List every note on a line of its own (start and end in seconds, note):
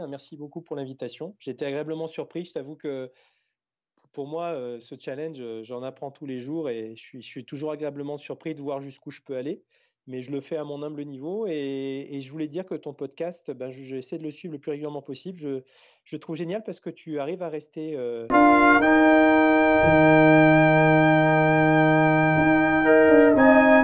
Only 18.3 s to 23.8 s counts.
18.30 18.78 D4
18.30 18.80 F4
18.30 22.84 A#4
18.30 18.81 F5
18.78 19.79 D#4
18.78 22.84 D#4
18.78 23.35 G5
19.83 22.35 D#3
22.37 23.09 D#4
22.84 23.35 A#4
22.84 23.84 D#5
23.09 23.34 D4
23.35 23.84 C4
23.35 23.84 D#4
23.35 23.84 G#5